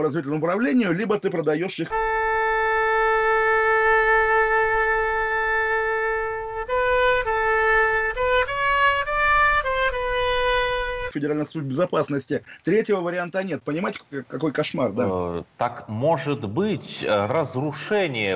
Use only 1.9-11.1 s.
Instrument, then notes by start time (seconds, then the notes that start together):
oboe
1.90 A4
6.68 B4
7.25 A4
8.16 B4
8.47 C#5
9.05 D5
9.63 C5
9.91 B4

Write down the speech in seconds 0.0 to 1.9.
разведывательному управлению, либо ты продаешь их